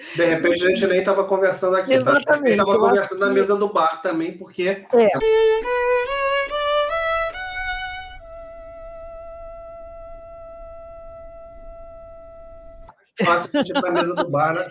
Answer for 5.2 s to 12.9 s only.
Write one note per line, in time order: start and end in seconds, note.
5.20 5.61 A4
5.63 6.06 B4
6.06 6.49 C#5
6.49 6.89 D5
6.89 7.32 E5
7.33 8.19 F#5
8.19 12.89 E5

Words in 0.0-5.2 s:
De repente a gente nem estava conversando aqui. Tá? Exatamente. Tá? Estava conversando na mesa do bar também, porque é